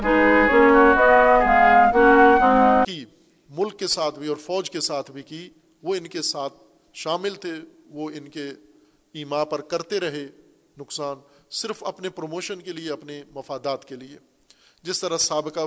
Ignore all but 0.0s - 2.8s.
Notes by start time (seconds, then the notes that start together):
0.00 G#3 D#4 G#4 B4
0.47 A#3 C#4 C#5
0.73 F#4
0.95 B3 D#5
1.39 G#3 G#4
1.46 F5
1.91 A#3 C#4 F#4 F#5
2.38 G#3 C4 D#4